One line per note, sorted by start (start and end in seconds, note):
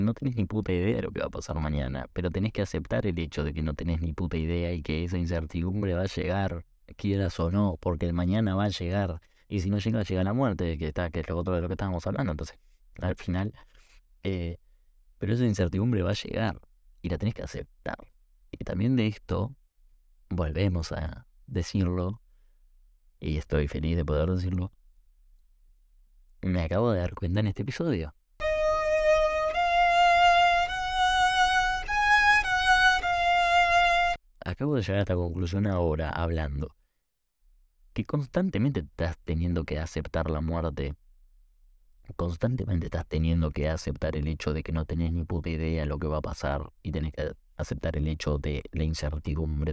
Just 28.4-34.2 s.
28.40 29.54 D#5
29.54 30.68 F5
30.68 31.83 F#5
31.87 32.43 G#5
32.43 33.01 F#5
33.02 34.16 F5